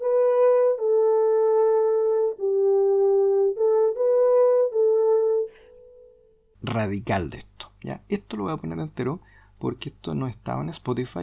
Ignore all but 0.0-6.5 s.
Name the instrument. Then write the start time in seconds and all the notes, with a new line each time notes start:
horn
0.00 B4
0.78 A4
2.38 G4
3.56 A4
3.95 B4
4.71 A4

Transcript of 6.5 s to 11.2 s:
radical de esto, ¿ya? Esto lo voy a poner entero porque esto no estaba en Spotify